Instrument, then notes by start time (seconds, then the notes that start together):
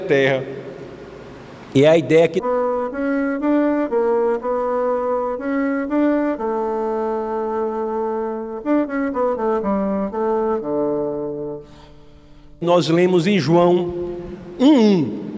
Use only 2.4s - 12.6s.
bassoon
2.40 B3
2.91 C#4
3.40 D4
3.89 A#3
4.41 B3
5.38 C#4
5.88 D4
6.37 A3
8.64 D4
8.87 C#4
9.13 B3
9.36 A3
9.62 G3
10.11 A3
10.60 D3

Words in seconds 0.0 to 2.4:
terra". E é a ideia que